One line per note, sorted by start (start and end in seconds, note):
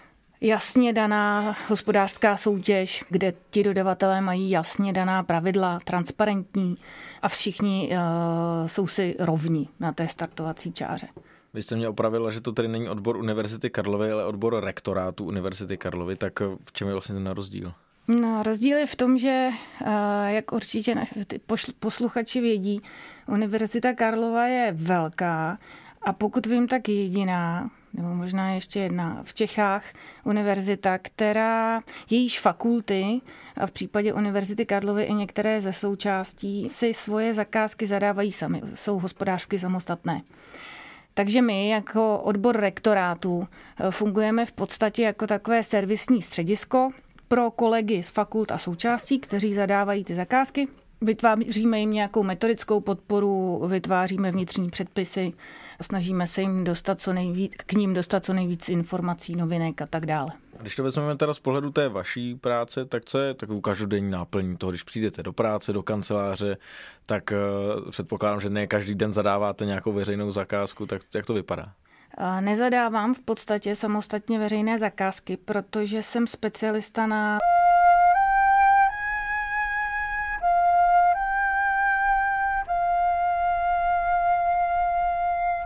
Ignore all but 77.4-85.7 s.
77.40 78.13 F5
78.13 78.88 G5
78.89 80.39 G#5
80.40 81.14 F5
81.14 82.64 G5
82.67 85.66 F5